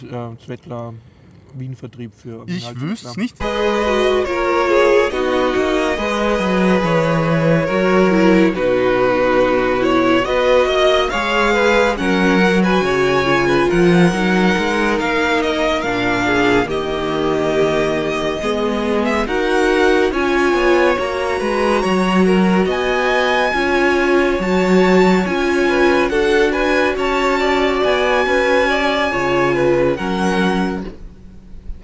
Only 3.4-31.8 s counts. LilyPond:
<<
  \new Staff \with { instrumentName = "violin" } { \time 4/4 \tempo 4 = 70 dis''4 cis''4 dis''2 | cis''2 b'4. cis''8 | dis''4 f''4 fis''8. gis''4~ gis''16 | fis''4. f''8 dis''8 f''4 dis''8~ |
dis''2~ dis''16 e''16 fis''4 gis''8~ | gis''8 ais''2 gis''4.~ | gis''8 a''4 gis''4 fis''8 gis''8 a''8~ | a''8 gis''2~ gis''8 fis''4 | }
  \new Staff \with { instrumentName = "violin" } { \time 4/4 b'4 ais'8 gis'8 fis'4 b'4~ | b'4 ais'4 fis'2 | b'8 dis''8 cis''8 b'8 ais'8. b'16 cis''8. b'16 | ais'2. gis'8 g'8~ |
g'4. gis'4 ais'4 cis''8~ | cis''4 b'8 cis''8 ais'8 dis''4 cis''8~ | cis''2 b'8 a'8 b'8 cis''8 | d''4 b'8 d''8 cis''8 b'8 ais'4 | }
  \new Staff \with { instrumentName = "viola" } { \time 4/4 gis'8 fis'8 f'4 dis'4 gis'4~ | gis'4 fis'8 e'8 dis'4. e'8 | fis'4 gis'4 cis'8 fis'4 f'8~ | f'8 dis'2 d'4 ais8~ |
ais4. b4 fis'4 f'8~ | f'8 fis'2. f'8~ | f'8 fis'4 f'4 fis'4.~ | fis'2 f'4 cis'4 | }
  \new Staff \with { instrumentName = "cello" } { \time 4/4 gis4 ais4 b8 ais8 gis8 fis8 | e4 fis4 b,2 | b8 ais8 gis4 fis4 cis4 | f8 fis8 gis8 ais4 ais,4 dis8~ |
dis4. gis4 dis'4 cis'8 | b8 ais8 gis8 fis4 b4 cis'8~ | cis'8 fis4 cis'4 d'4 cis'8~ | cis'8 b8 cis'4 cis4 fis4 | }
>>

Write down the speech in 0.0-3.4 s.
äh, Zwettler Wien-Vertrieb für Ich Original wüsste es nicht.